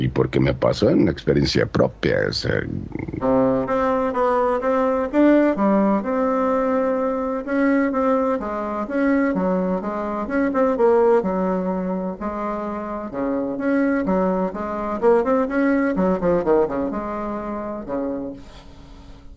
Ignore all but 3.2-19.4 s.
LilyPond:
\new Staff \with { instrumentName = "bassoon" } { \time 4/4 \tempo 4 = 127 c4 c'4 b4 c'4 | d'4 g4 c'2~ | c'4 cis'4 c'4 gis4 | cis'4 fis4 gis4 cis'8 c'8 |
ais4 fis2 gis4~ | gis4 cis4 cis'4 fis4 | gis4 ais8 c'8 cis'4 fis8 f8 | dis8 cis8 gis2 cis4 | }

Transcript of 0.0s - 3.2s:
y porque me pasó en una experiencia propia, sea,